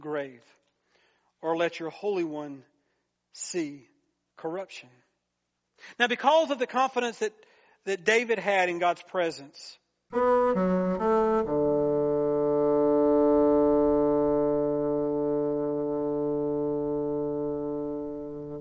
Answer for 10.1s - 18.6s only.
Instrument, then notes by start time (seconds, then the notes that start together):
bassoon
10.12 B3
10.54 F#3
10.98 A3
11.45 D3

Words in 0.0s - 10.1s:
grave, or let your Holy One see corruption. Now because of the confidence that, that David had in God's presence